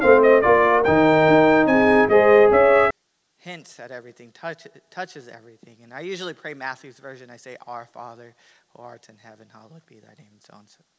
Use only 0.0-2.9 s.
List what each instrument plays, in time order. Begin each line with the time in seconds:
0.00 tuba A3, trombone C4, horn C5, trumpet F5
0.22 trumpet D#5
0.41 tuba A#3, trombone F4, horn A#4, trumpet D5
0.83 tuba D#3, trombone D#4, trumpet G5
1.27 tuba D#4
1.65 tuba C4, horn G#4, trumpet G#5
2.08 tuba G#3, trombone G#4, horn C5, trumpet D#5
2.50 tuba C#4, horn C#5, trumpet E5